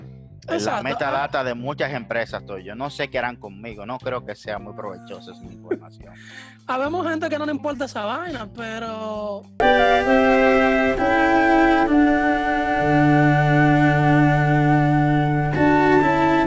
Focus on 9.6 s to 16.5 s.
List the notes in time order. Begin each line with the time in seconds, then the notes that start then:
9.60 B3 G4 D5 G5
9.78 F5
10.05 C4 C5 E5
10.96 C#4 E4 A4 G5
11.86 D4 F#5
12.79 D3
15.54 D4 F#4 A5
16.01 C#4 E4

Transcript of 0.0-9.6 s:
En la Exacto. metadata de muchas empresas estoy yo. No sé qué harán conmigo. No creo que sea muy provechosa esa información. Habemos gente que no le importa esa vaina, pero